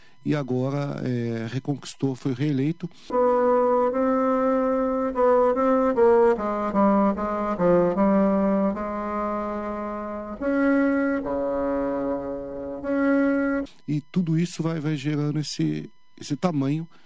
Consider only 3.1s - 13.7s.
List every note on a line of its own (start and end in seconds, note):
3.10 3.91 B3
3.91 5.13 C4
5.14 5.54 B3
5.54 5.95 C4
5.95 6.35 A#3
6.37 6.73 G#3
6.73 7.13 G3
7.15 7.56 G#3
7.57 7.95 F3
7.95 8.74 G3
8.74 10.36 G#3
10.40 11.21 C#4
11.23 12.81 C#3
12.81 13.63 C#4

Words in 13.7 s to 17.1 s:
e tudo isso vai, vai gerando esse, esse tamanho,